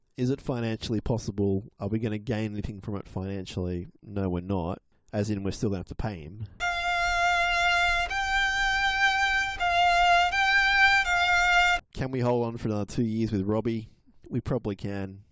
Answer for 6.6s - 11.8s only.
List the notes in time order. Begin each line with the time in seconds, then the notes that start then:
6.60 F5
8.09 G5
9.59 F5
10.31 G5
11.04 F5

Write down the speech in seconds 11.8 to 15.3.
Can we hold on for another two years with Robbie? We probably can.